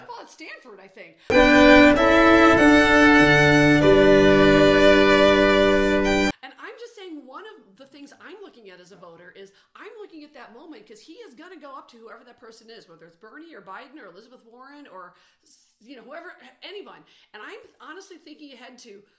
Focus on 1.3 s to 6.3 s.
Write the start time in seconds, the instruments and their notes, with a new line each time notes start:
1.30 tuba B3, cello D4, oboe B4, violin G5
1.94 tuba C#4, cello E4, oboe A4, violin E5
2.56 tuba D4, cello D4, violin F#5
3.19 tuba D3
3.80 tuba G3, oboe B4, violin D5
6.04 violin G5